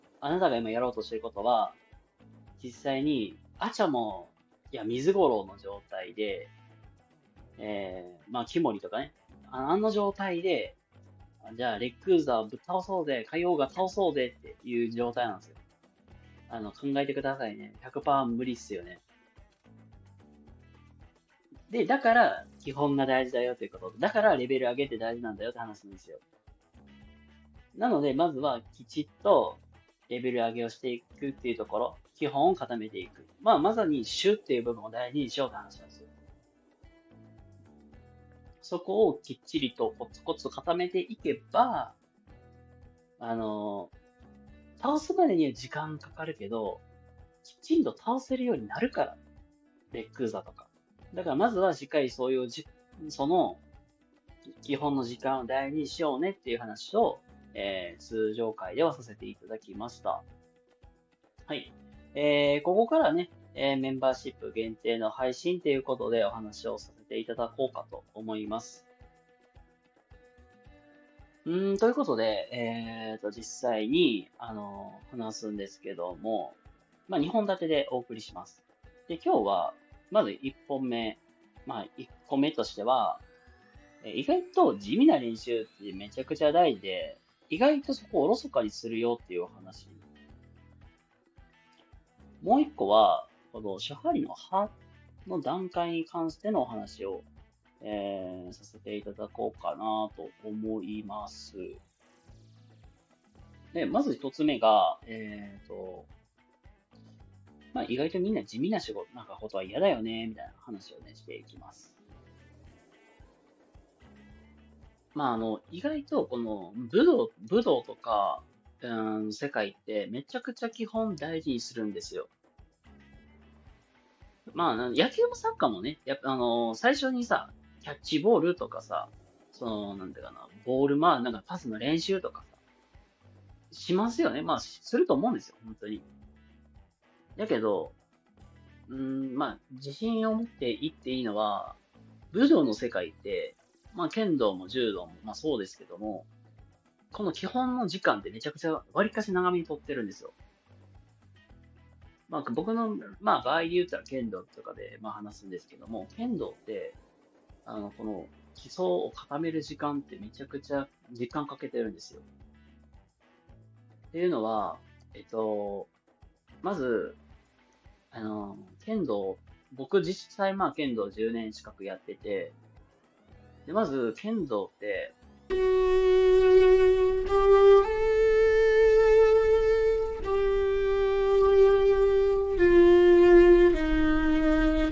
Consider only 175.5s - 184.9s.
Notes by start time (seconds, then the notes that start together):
175.50 F#4
177.27 G4
177.84 A4
180.24 G4
182.57 F4
183.74 D#4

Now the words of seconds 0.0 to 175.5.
あなたが今やろうとしてることは、実際に、アチャも、いや、水五郎の状態で、えー、まあ、キモリとかね、あの状態で、じゃあ、レックーザーぶっ倒そうぜ、海王が倒そうぜっていう状態なんですよ。あの、考えてくださいね。100%無理っすよね。で、だから、基本が大事だよということ。だから、レベル上げて大事なんだよって話なんですよ。なので、まずは、きちっと、レベル上げをしていくっていうところ、基本を固めていく。まあ、まさに、主っていう部分を大事にしようって話なんですよ。そこをきっちりとコツコツ固めていけば、あの、倒すまでには時間かかるけど、きちんと倒せるようになるから。レックーザとか。だからまずはしっかりそういうじ、その、基本の時間を大事にしようねっていう話を、えー、通常会ではさせていただきました。はい。えー、ここからね、えーメンバーシップ限定の配信ということでお話をさていただこうかと思います。うん、ということで、えーと、実際に、あの、話すんですけども、まあ、2本立てでお送りします。で、今日は、まず1本目、まあ、1個目としては、え意外と地味な練習ってめちゃくちゃ大事で、意外とそこをおろそかにするよっていうお話。もう一個は、このシャハリの歯の段階に関してのお話を、えー、させていただこうかなと思います。で、まず一つ目が、えーと、まあ意外とみんな地味な仕事、なんかことは嫌だよね、みたいな話をね、していきます。まああの、意外とこの武道、武道とか、うん、世界ってめちゃくちゃ基本大事にするんですよ。まあ、野球もサッカーもね、やっぱあの最初にさ、キャッチボールとかさ、その、なんていうかな、ボール、まあ、なんかパスの練習とかさ、しますよね。まあ、すると思うんですよ、本当に。だけど、うーん、まあ、自信を持っていっていいのは、武道の世界って、まあ、剣道も柔道も、まあそうですけども、この基本の時間ってめちゃくちゃ割かし長めに取ってるんですよ。まあ僕の、まあ場合で言ったら剣道とかでまあ話すんですけども、剣道って、あの、この基礎を固める時間ってめちゃくちゃ時間かけてるんですよ。っていうのは、えっと、まず、あの、剣道、僕実際まあ剣道10年近くやってて、で、まず剣道って、